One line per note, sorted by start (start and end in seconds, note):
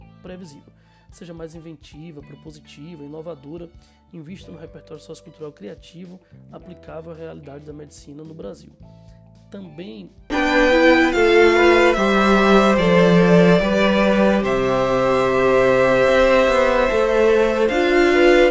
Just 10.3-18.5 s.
10.30 11.15 B3
10.30 10.71 D4
10.30 11.15 B4
10.30 11.12 G5
10.71 11.12 E4
11.12 11.96 A3
11.12 11.94 F4
11.12 11.55 A4
11.12 11.92 F5
11.55 11.96 B4
11.92 12.77 G3
11.92 12.79 G4
11.92 13.61 C5
11.92 12.75 E5
12.77 13.60 F3
12.77 13.59 A4
12.77 14.41 D5
13.59 14.42 G3
13.59 16.88 G4
13.59 14.43 B4
14.42 16.07 C3
14.42 18.13 C5
14.42 17.68 E5
16.07 16.47 C4
16.47 16.88 B3
16.89 17.69 A3
16.89 17.71 A4
17.68 18.51 D4
17.68 18.51 F4
17.68 18.50 F5
18.14 18.51 B4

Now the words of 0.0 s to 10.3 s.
previsível. Seja mais inventiva, propositiva, inovadora, invista no repertório sociocultural criativo aplicável à realidade da medicina no Brasil. Também